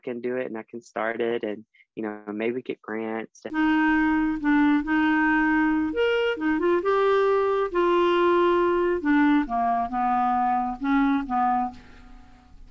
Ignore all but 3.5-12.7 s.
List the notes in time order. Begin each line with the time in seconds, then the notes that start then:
3.50 D#4
4.40 D4
4.83 D#4
5.93 A#4
6.37 D#4
6.59 F4
6.82 G4
7.71 F4
9.01 D4
9.46 A#3
9.89 B3
10.80 C#4
11.26 B3